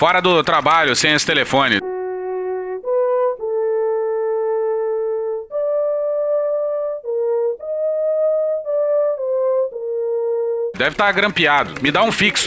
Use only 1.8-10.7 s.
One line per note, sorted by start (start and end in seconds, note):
1.80 2.82 F#4
2.83 3.36 B4
3.39 5.49 A4
5.50 7.04 D5
7.04 7.56 A#4
7.59 8.64 D#5
8.64 9.17 D5
9.17 9.70 C5
9.71 10.74 A#4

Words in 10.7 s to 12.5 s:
Deve estar grampeado. Me dá um fixo.